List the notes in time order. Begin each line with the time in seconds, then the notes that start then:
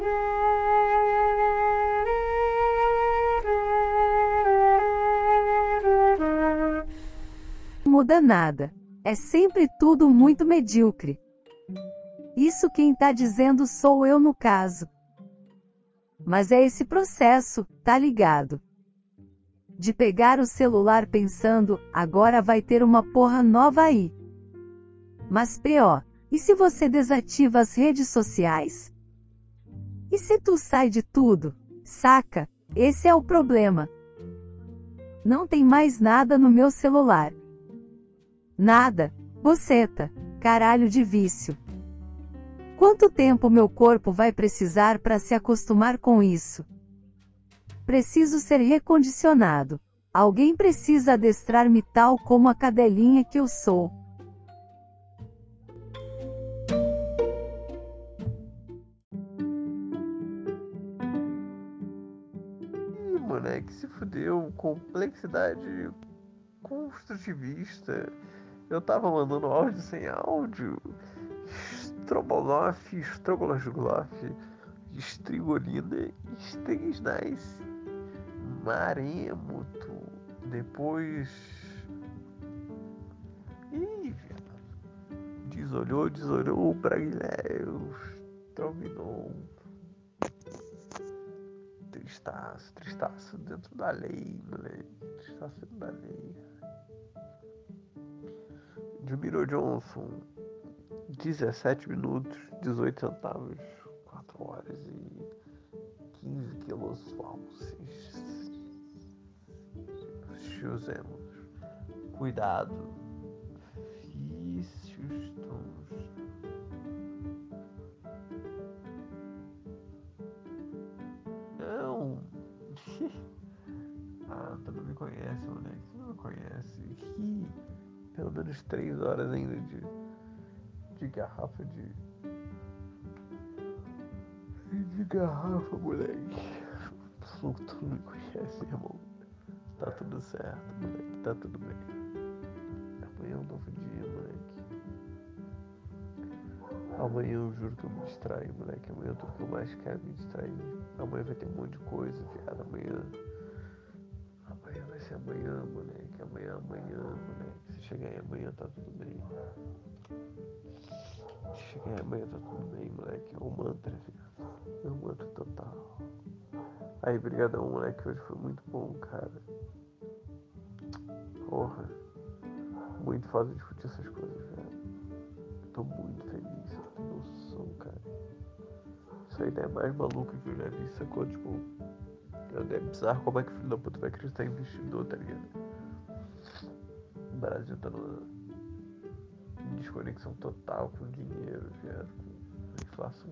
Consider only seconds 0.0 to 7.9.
0.00 G#4
2.05 A#4
3.43 G#4
4.44 G4
4.78 G#4
5.82 G4
6.18 D#4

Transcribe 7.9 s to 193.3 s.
muda nada. É sempre tudo muito medíocre. Isso quem tá dizendo sou eu no caso. Mas é esse processo, tá ligado? De pegar o celular pensando, agora vai ter uma porra nova aí. Mas pior, e se você desativa as redes sociais? E se tu sai de tudo? Saca? Esse é o problema. Não tem mais nada no meu celular. Nada. Boceta. Caralho de vício. Quanto tempo meu corpo vai precisar para se acostumar com isso? Preciso ser recondicionado. Alguém precisa adestrar-me tal como a cadelinha que eu sou. moleque, se fudeu, complexidade construtivista. Eu tava mandando áudio sem áudio. Strogonoff, Strogonoff, Estrigolina, Strignais, Maremoto. Depois. Ih, velho. Desolhou, desolhou, Braguilhéus, Trominou. Tristaço, tristaço dentro da lei, moleque. Tristaço dentro da lei. Jumiro Johnson, 17 minutos, 18 centavos, 4 horas e 15 quilos falsos. Chuzemos. Cuidado. Vícios tons. Não. ah, tu não me conhece, moleque. Tu não me conhece. Ih pelo menos três horas ainda de, de garrafa de. De garrafa, moleque. Tu me conhece, irmão. Tá tudo certo, moleque. Tá tudo bem. Amanhã é um novo dia, moleque. Amanhã eu juro que eu me distraio, moleque. Amanhã eu tô eu mais quero me distrair. Amanhã vai ter um monte de coisa, viado. Amanhã. Amanhã vai ser amanhã, moleque. Amanhã, amanhã, moleque. Se chegar aí amanhã tá tudo bem. Se chegar aí amanhã tá tudo bem, moleque. É um mantra, filho. É um mantra total. Aí, brigadão, moleque. Hoje foi muito bom, cara. Porra. Muito foda discutir essas coisas, velho. Tô muito feliz, você tem noção, cara. Isso aí é mais maluca que eu já vi, sacou? Tipo, é bizarro como é que o filho da puta vai acreditar em investidor, tá ligado? O Brasil tá numa desconexão total com o dinheiro, viado, com inflação